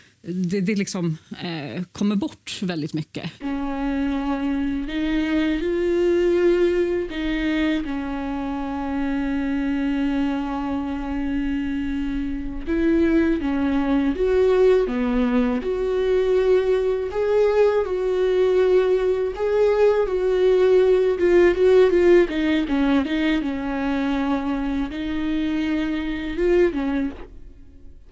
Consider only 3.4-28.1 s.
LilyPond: \new Staff \with { instrumentName = "viola" } { \time 4/4 \tempo 4 = 81 cis'2 dis'4 f'4~ | f'4 dis'4 cis'2~ | cis'1~ | cis'8 e'4 cis'4 fis'4 b8~ |
b8 fis'2 gis'4 fis'8~ | fis'4. gis'4 fis'4. | f'8 fis'8 f'8 dis'8 cis'8 dis'8 cis'4~ | cis'4 dis'2 f'8 cis'8 | }